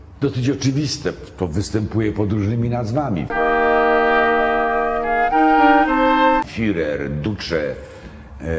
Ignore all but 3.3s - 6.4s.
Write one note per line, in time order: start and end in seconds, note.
3.30 5.31 D#3
3.30 5.29 A#3
3.30 5.00 G4
3.30 5.04 D#5
5.02 5.30 G#4
5.02 5.29 F5
5.29 6.42 D#4
5.29 5.57 D#4
5.29 5.86 A#4
5.29 5.86 G5
5.57 5.85 D4
5.86 6.42 C4
5.86 6.42 C5
5.86 6.42 A5